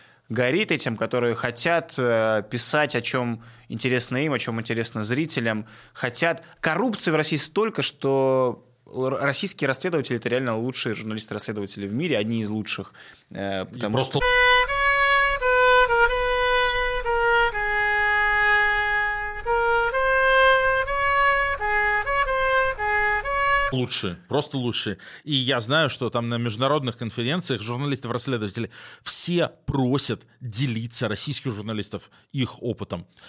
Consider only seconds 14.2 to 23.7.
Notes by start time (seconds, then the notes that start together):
14.20 B4
14.67 C#5
15.40 B4
15.88 A#4
16.08 B4
17.04 A#4
17.52 G#4
19.45 A#4
19.92 C5
20.85 C#5
21.59 G#4
22.05 C#5
22.26 C5
22.78 G#4
23.23 C#5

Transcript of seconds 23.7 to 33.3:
лучшие, просто лучшие. И я знаю, что там на международных конференциях журналистов-расследователей все просят делиться российских журналистов их опытом.